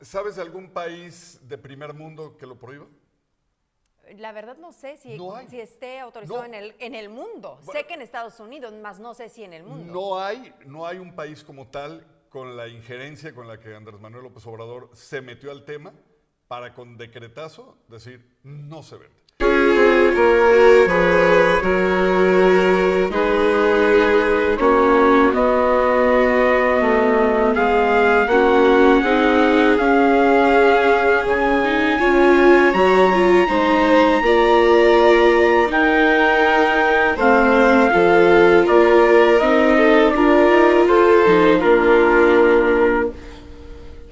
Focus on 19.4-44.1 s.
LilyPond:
<<
  \new Staff \with { instrumentName = "trumpet" } { \time 4/4 \tempo 4 = 81 cis''1~ | cis''4 b'2 cis''4 | dis''2. f''4 | fis''2 f''2 |
gis''2 ais''2~ | ais''2 g''2 | f''2 d''4 dis''4 | d''4 c''4 ais'2 | }
  \new Staff \with { instrumentName = "violin" } { \time 4/4 gis'4 ais'4 b'4 ais'4~ | ais'4 gis'2 fis'4~ | fis'2. gis'4 | fis'4 gis'2.~ |
gis'4 cis''2 c''4 | d''2 ais'2 | c''4 a'4 ais'4. a'8 | ais'4 a'4 f'2 | }
  \new Staff \with { instrumentName = "viola" } { \time 4/4 f'4. fis'8 gis'4 fis'4~ | fis'4 dis'2 cis'4 | b1 | cis'4 dis'4 cis'2~ |
cis'8 dis'8 f'4 fis'8 f'8 dis'4 | f'2 dis'2 | c'4 f'2 dis'4 | f'4. dis'8 d'2 | }
  \new Staff \with { instrumentName = "bassoon" } { \time 4/4 cis'8 c'8 ais4 f4 fis4~ | fis4 gis2 ais4 | b2 a4 gis4 | ais4 c'4 cis'2 |
cis4 cis'4 fis4 gis4 | ais2 dis'2 | a4 f4 ais4 c'4 | d'8 dis'8 f'8 f8 ais2 | }
>>